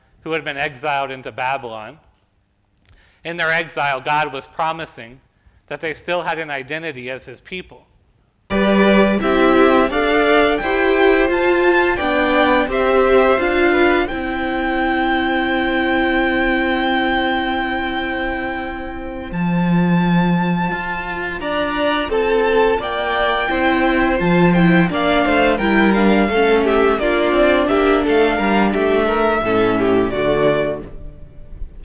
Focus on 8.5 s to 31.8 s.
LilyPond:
<<
  \new Staff \with { instrumentName = "violin" } { \time 4/4 \tempo 4 = 86 d''4 e''4 f''4 g''4 | a''4 g''4 e''4 f''4 | g''1~ | g''2.~ g''8 a''8~ |
a''2~ a''8 ais''4 a''8~ | a''8 g''2 a''8 g''8 f''8~ | f''8 g''8 f''4 e''8 d''4 e''8 | f''4 e''2 d''4 | }
  \new Staff \with { instrumentName = "violin" } { \time 4/4 b'4 g'4 d''4 c''4~ | c''4 d''4 c''4. b'8 | c''1~ | c''1~ |
c''2~ c''8 d''4 a'8~ | a'8 d''4 c''2 d''8 | c''8 ais'4 a'8 g'8 f'4 g'8 | a'8 ais'8 g'8 ais'8 a'8 g'8 fis'4 | }
  \new Staff \with { instrumentName = "viola" } { \time 4/4 g'4 e'4 a'4 g'4 | f'4 d'4 g'4 f'4 | e'1~ | e'2.~ e'8 f'8~ |
f'1~ | f'4. e'4 f'8 e'8 d'8~ | d'8 e'8 d'8 cis'4 d'4.~ | d'2 cis'4 a4 | }
  \new Staff \with { instrumentName = "cello" } { \time 4/4 g4 c'4 d'4 e'4 | f'4 b4 c'4 d'4 | c'1~ | c'2.~ c'8 f8~ |
f4. f'4 d'4 c'8~ | c'8 ais4 c'4 f4 ais8 | a8 g4 a4 ais8 c'8 ais8 | a8 g8 a4 a,4 d4 | }
>>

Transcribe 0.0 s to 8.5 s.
who had been exiled into Babylon. In their exile, God was promising that they still had an identity as his people.